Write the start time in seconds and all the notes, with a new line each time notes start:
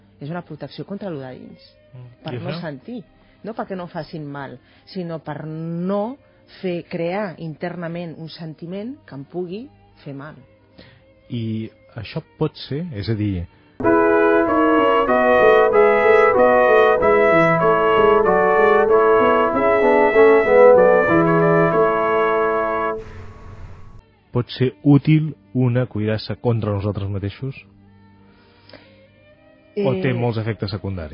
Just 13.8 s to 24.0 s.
13.80 E4 G#4 B4
14.46 D#4 A#4 C#5
14.77 C#4
15.07 B3 F#4 B4 D#5
15.40 A3
15.71 G#3 G#4 E5
16.02 A3
16.33 B3 F#4 D#5
16.67 A3
16.99 G#3 E4 E5
17.30 E3
17.59 A3 A4 C#5
17.96 G#3
18.24 F#3 F#4 D5
18.56 G#3
18.88 A3 E4 C#5
19.19 B3
19.53 C#4 G#4 E5
19.81 B3 D4
20.12 A3 C#4 A4
20.43 G#3 B3 B4
20.74 F#3 A4 D5
21.07 E3 E4 G#4
21.25 C#5
21.40 D5
21.71 A3 A4 C#5